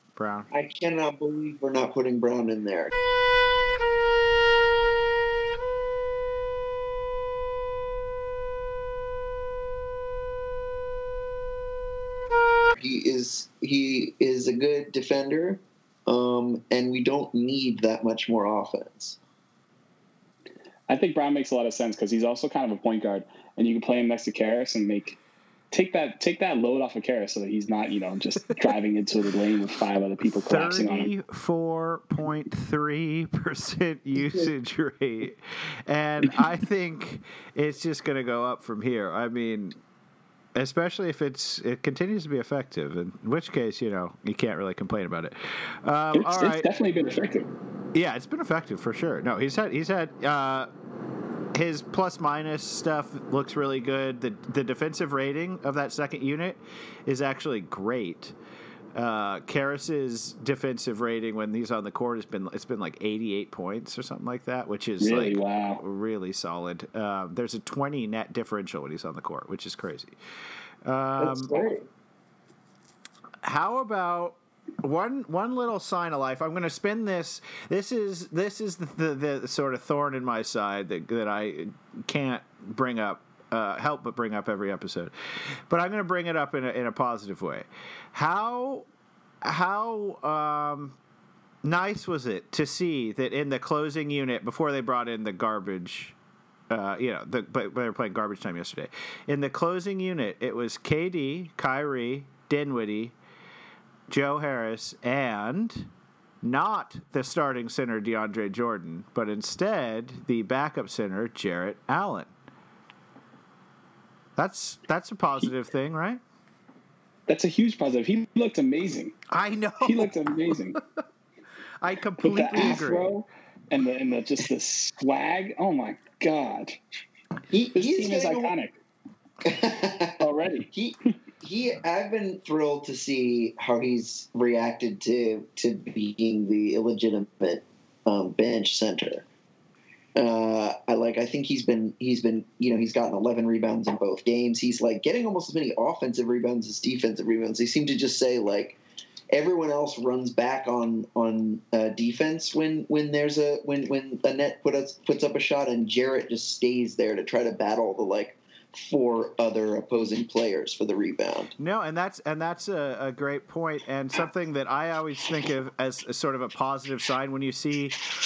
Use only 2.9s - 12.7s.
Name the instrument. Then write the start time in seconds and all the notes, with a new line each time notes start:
oboe
2.91 B4
3.79 A#4
5.57 B4
12.30 A#4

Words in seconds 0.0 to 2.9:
Brown. I cannot believe we're not putting Brown in there.